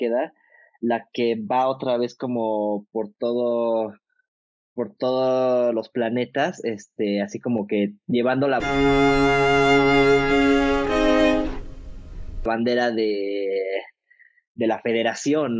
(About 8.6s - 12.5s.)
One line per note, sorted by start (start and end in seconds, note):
8.60 10.29 C#3
8.60 10.89 C#4
8.60 11.45 G#4
8.60 10.86 F5
10.29 10.86 C#4
10.87 11.44 C4
10.87 11.45 D#4
10.87 11.45 D#5